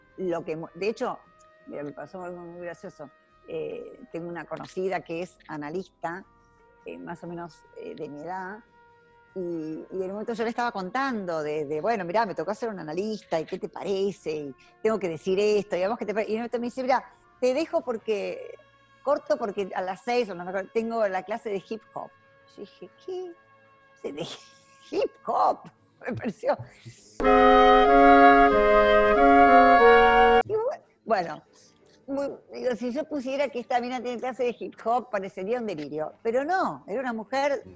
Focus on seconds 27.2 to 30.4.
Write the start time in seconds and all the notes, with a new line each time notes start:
27.20 C4 G#4 D#5 F#5
27.85 C#4 C#5 F5
28.49 G#3 C5 D#5
29.15 C#4 C#5 F5
29.46 C4
29.78 A#3 A#4 F#5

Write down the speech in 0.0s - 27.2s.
lo que... De hecho, me pasó algo muy gracioso. Eh, tengo una conocida que es analista, eh, más o menos de mi edad, y, en un momento yo le estaba contando de, bueno, mira, me tocó ser un analista, y qué te parece, y tengo que decir esto, y vamos que te Y en un momento me dice, mira, te dejo porque, corto porque a las seis, o no me tengo la clase de hip hop. Yo dije, ¿qué? De hip hop, me pareció.